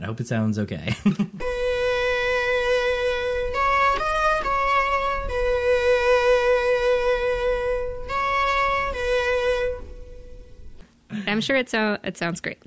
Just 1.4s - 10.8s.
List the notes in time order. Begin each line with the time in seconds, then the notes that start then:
1.40 B4
3.53 C#5
3.99 D#5
4.44 C#5
5.28 B4
8.09 C#5
8.93 B4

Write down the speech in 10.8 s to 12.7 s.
I'm sure it so it sounds great.